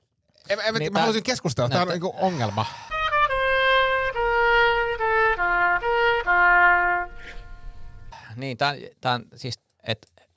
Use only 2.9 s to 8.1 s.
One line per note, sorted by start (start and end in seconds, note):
2.90 3.11 D#5
3.11 3.29 D5
3.29 4.12 C5
4.14 4.98 A#4
4.98 5.37 A4
5.37 5.79 F4
5.81 6.23 A#4
6.25 7.09 F4